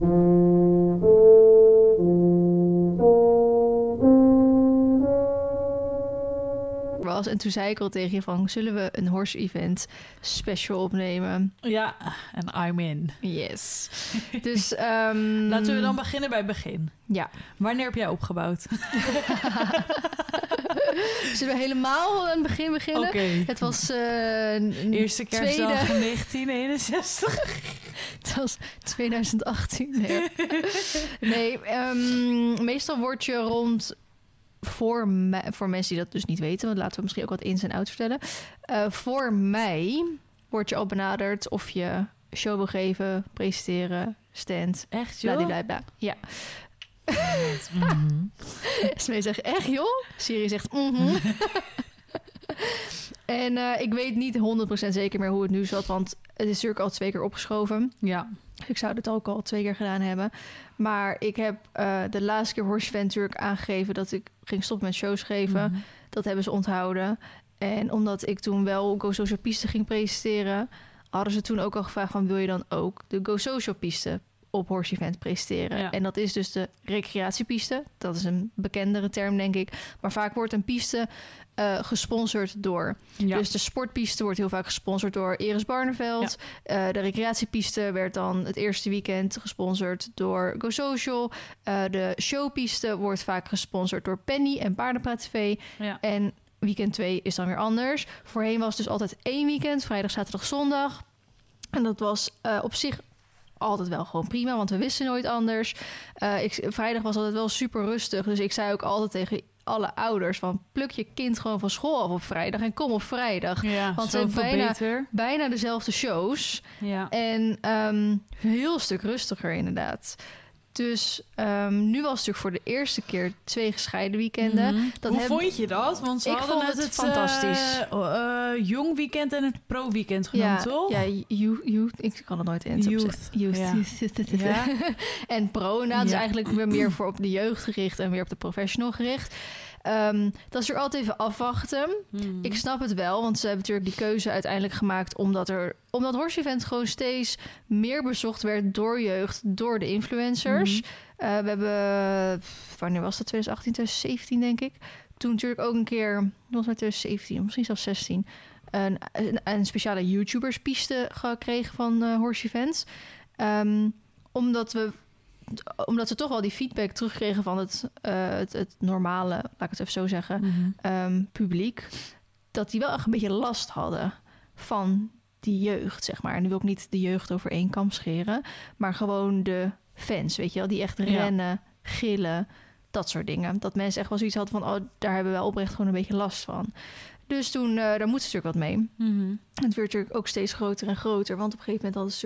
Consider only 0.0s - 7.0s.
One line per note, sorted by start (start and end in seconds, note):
0.00 1.00 F3
1.01 1.98 A3
1.98 2.98 F3
2.98 3.98 A#3
4.00 5.00 C4
5.00 7.00 C#4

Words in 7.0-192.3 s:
was. En toen zei ik al tegen je van, zullen we een horse event special opnemen? Ja, en I'm in. Yes. Dus ehm, Laten we dan beginnen bij het begin. Ja. Wanneer heb jij opgebouwd? Zullen we helemaal aan het begin beginnen? Oké. Het was een Eerste kerstdag tweede- 1961. Het was 2018. Nee, nee ehm, meestal word je rond voor mei, voor mensen die dat dus niet weten, want laten we misschien ook wat ins en outs vertellen. Eh, voor mei word je al benaderd of je show wil geven, presenteren, stand, Echt, joh? bladibladibla. Ja. Mhm. Smee zegt echt joh. Siri zegt mhm. en eh, ik weet niet 100% zeker meer hoe het nu zat, want het is natuurlijk al twee keer opgeschoven. Ja. Ik zou dit ook al twee keer gedaan hebben. Maar ik heb eh, de laatste keer Horse Event natuurlijk aangegeven dat ik ging stoppen met shows geven. Mhm. Dat hebben ze onthouden. En omdat ik toen wel Go Social Piste ging presenteren, hadden ze toen ook al gevraagd van wil je dan ook de Go Social Piste op Horse Event presenteren. Ja. En dat is dus de recreatiepiste. Dat is een bekendere term, denk ik. Maar vaak wordt een piste eh, gesponsord door Ja. dus de sportpiste wordt heel vaak gesponsord door Iris Barneveld. Eh, de recreatiepiste werd dan het eerste weekend gesponsord door Go Social. Eh, de showpiste wordt vaak gesponsord door Penny en Paardenpraat TV. En weekend 2 is dan weer anders. Voorheen was het dus altijd één weekend, vrijdag, zaterdag, zondag. En dat was op zich altijd wel gewoon prima, want we wisten nooit anders. Eh, ik, vrijdag was altijd wel super rustig, dus ik zei ook altijd tegen alle ouders van pluk je kind gewoon van school af op vrijdag en kom op vrijdag. Ja, Want zoveel zijn bijna- beter. Bijna dezelfde shows Ja. en een heel stuk rustiger inderdaad. Dus ehm, nu was het natuurlijk voor de eerste keer twee gescheiden weekenden. Mhm. Dat Hoe heb- vond je dat? Want ze Ik hadden vond het het fantastisch. eh, eh, jong weekend en het pro weekend genoemd, ja, toch? Ja, youth, youth, ik kan het nooit in Youth. Youth. ja. Ja. en pro, inderdaad, is Ja. eigenlijk weer meer voor op de jeugd gericht en weer op de professional gericht. Ehm, dat is er altijd even afwachten. Hmm. Ik snap het wel, want ze hebben natuurlijk die keuze uiteindelijk gemaakt omdat er omdat Horse Event gewoon steeds meer bezocht werd door jeugd, door de influencers. Mhm. Eh, we hebben, wanneer was dat? 2018, 2017 denk ik. Toen natuurlijk ook een keer, dat was met 2017, misschien zelfs 16, een, een, een speciale YouTubers-piste gekregen van eh Horse Events. Ehm, omdat we omdat ze toch wel die feedback terugkregen van het, eh, het, het normale, laat ik het even zo zeggen, Mhm. ehm, publiek, dat die wel echt een beetje last hadden van die jeugd, zeg maar. En nu wil ik niet de jeugd over één kam scheren, maar gewoon de fans, weet je wel, die echt Ja. rennen, gillen, dat soort dingen. Dat mensen echt wel zoiets hadden van, oh, daar hebben we oprecht gewoon een beetje last van. Dus toen, eh, daar moeten ze natuurlijk wat mee. Mhm. Het werd natuurlijk ook steeds groter en groter, want op een gegeven moment hadden ze